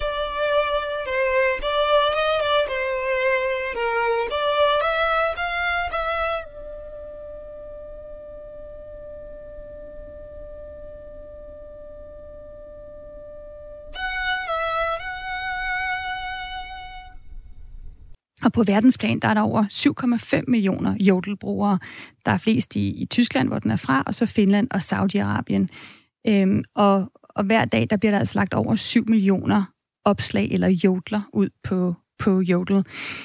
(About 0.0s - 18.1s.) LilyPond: \new Staff \with { instrumentName = "violin" } { \time 4/4 \tempo 4 = 112 d''2 c''4 d''4 | dis''8 d''8 c''2 ais'4 | d''4 e''4 f''4 e''4 | d''1~ |
d''1~ | d''1~ | d''2 fis''4 e''4 | fis''1 | }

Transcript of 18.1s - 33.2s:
og på verdensplan, der er der over 7,5 millioner jodelbrugere. Der er flest i, i Tyskland, hvor den er fra, og så Finland og Saudi-Arabien. Øhm, og, og hver dag, der bliver der altså lagt over 7 millioner opslag eller jodler ud på, på jodel.